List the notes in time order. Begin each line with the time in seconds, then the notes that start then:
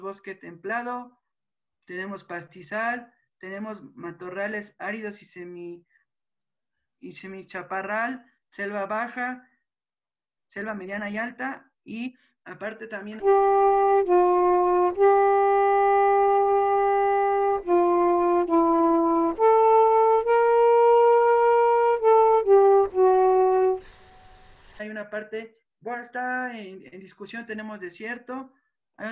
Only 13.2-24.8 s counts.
13.20 G4
14.03 F4
14.94 G4
17.62 F4
18.45 E4
19.37 A4
20.23 A#4
21.99 A4
22.42 G4
22.91 F#4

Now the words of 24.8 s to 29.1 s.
hay una parte, bueno, está en, discusión, tenemos desierto, hay